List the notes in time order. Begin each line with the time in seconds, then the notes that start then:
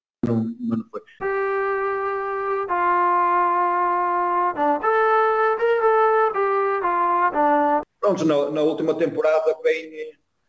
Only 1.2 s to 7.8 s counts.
1.20 G4
2.68 F4
4.55 D4
4.82 A4
5.58 A#4
5.81 A4
6.34 G4
6.82 F4
7.33 D4